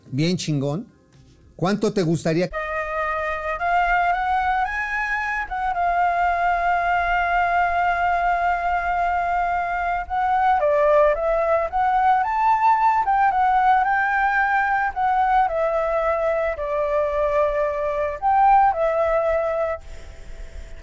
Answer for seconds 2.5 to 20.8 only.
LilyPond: \new Staff \with { instrumentName = "flute" } { \time 4/4 \tempo 4 = 111 dis''2 f''4 fis''4 | gis''4. fis''8 f''2~ | f''1~ | f''2 fis''4 d''4 |
e''4 fis''4 a''4. g''8 | fis''4 g''2 fis''4 | e''2 d''2~ | d''4 g''4 e''2 | }